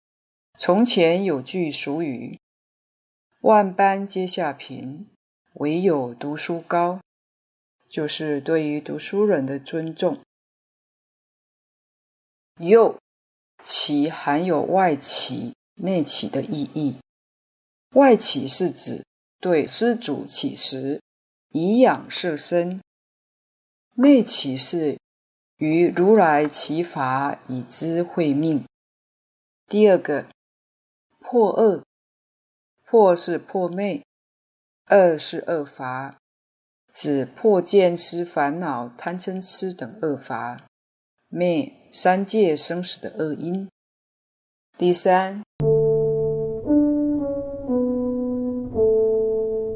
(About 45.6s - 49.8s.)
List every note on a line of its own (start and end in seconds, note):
45.60 46.63 A3
46.66 47.18 D4
47.18 47.67 C#4
47.67 48.70 B3
48.74 49.76 A3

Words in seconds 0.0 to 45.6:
从前有句俗语：“万般皆下品，唯有读书高”，就是对于读书人的尊重。又，其含有外乞、内乞的意义。外乞是指对施主乞食，以养色身；内乞是于如来乞法，以资慧命。第二个破恶，破是破灭，恶是恶法，指破见思烦恼、贪嗔痴等恶法，灭三界生死的恶因。第三